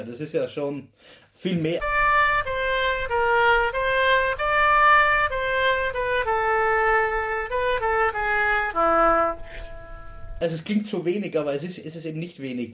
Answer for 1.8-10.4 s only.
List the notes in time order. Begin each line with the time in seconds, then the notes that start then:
1.80 D5
2.45 C5
3.09 A#4
3.72 C5
4.38 D5
5.30 C5
5.94 B4
6.25 A4
7.50 B4
7.80 A4
8.13 G#4
8.73 E4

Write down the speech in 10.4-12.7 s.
Also es klingt so wenig, aber es ist, es ist eben nicht wenig.